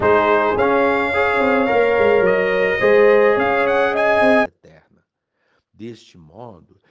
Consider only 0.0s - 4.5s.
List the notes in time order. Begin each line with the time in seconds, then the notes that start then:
0.00 G#3 D#4 G#4 C5
0.56 C#4 F5
1.13 G#4 C#5
1.39 C4
1.66 A#3 A#4
1.98 G#3
2.20 F#3 D#5
2.79 G#3 G#4 C5
3.34 C#4 C#5 F5
3.66 F#5
3.92 D#5 G#5
4.21 C4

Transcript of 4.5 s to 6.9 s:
eterna. Deste modo,